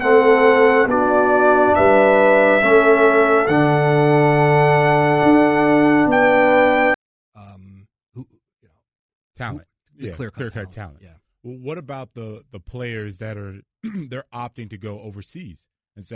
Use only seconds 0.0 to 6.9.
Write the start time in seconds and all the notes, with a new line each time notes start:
0.00 A3 C4 A4 F#5
0.85 B3 D4 F#4 D5
1.75 G3 B4 E5
2.61 A3 C#4 A4
3.47 D3 D4 F#5
5.22 D4
6.06 B3 B4 G5